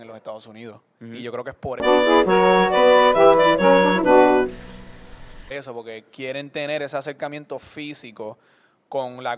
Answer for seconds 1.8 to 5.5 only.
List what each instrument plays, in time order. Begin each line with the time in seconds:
1.80 bassoon B3, saxophone D4 F#4, clarinet D5
2.02 saxophone E4 G#4
2.24 bassoon F#3, saxophone F#4 A#4, clarinet C#5
2.70 bassoon B3, saxophone B4, clarinet D5
3.14 bassoon E3, saxophone G4, clarinet E5
3.37 saxophone E4, clarinet D5
3.57 bassoon F#3, saxophone C#4 A#4, clarinet C#5
3.81 saxophone D4
3.95 saxophone E4
4.03 bassoon B2, saxophone D4 F#4, clarinet B4